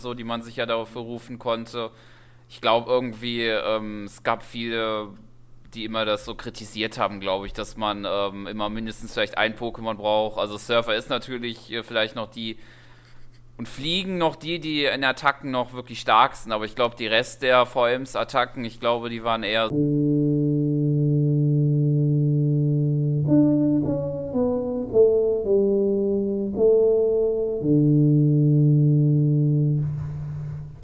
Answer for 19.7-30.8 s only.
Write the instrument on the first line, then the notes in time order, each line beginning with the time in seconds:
tuba
19.70 D3
23.27 D4
23.84 C#4
24.33 B3
24.92 A3
25.44 G3
26.56 A3
27.61 D3